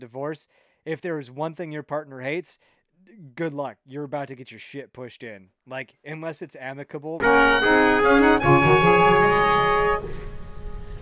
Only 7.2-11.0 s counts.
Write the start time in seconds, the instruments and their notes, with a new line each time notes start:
7.20 double bass A#3, saxophone C#4, trumpet A#4, oboe F#5
7.62 double bass C4, saxophone D#4, trumpet G#4
8.00 saxophone C#4, double bass C#4, oboe F5
8.19 saxophone D#4, oboe F#5
8.39 double bass C#3, saxophone F4, trumpet C#5, oboe G#5
8.64 double bass D#3, saxophone F#4
8.81 double bass F3, saxophone G#4
9.03 double bass F#3
9.21 double bass G#3, oboe D#5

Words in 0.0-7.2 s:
divorce. If there is one thing your partner hates, good luck. You're about to get your shit pushed in. Like unless it's amicable,